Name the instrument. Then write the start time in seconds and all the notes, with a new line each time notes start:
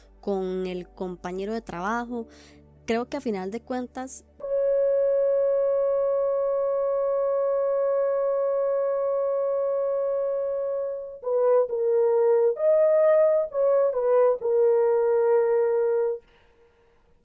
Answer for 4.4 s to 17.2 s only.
horn
4.40 C#5
11.22 B4
11.69 A#4
12.56 D#5
13.51 C#5
13.92 B4
14.40 A#4